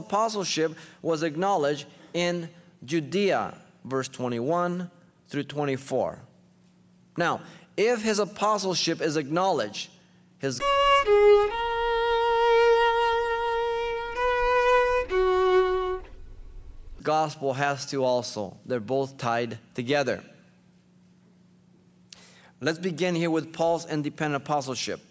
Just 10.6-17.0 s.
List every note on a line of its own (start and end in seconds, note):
10.60 11.05 C#5
11.05 11.50 G#4
11.50 14.15 A#4
14.15 15.05 B4
15.10 16.00 F#4